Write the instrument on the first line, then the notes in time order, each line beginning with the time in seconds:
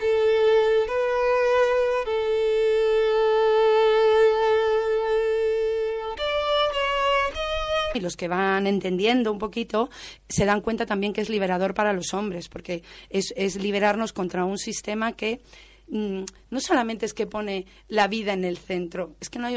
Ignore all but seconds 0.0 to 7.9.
violin
0.00 A4
0.87 B4
2.05 A4
6.17 D5
6.72 C#5
7.34 D#5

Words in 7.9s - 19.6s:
Y los que van entendiendo un poquito, se dan cuenta también que es liberador para los hombres, porque es, es liberarnos contra un sistema que mm, no solamente es que pone la vida en el centro, es que no hay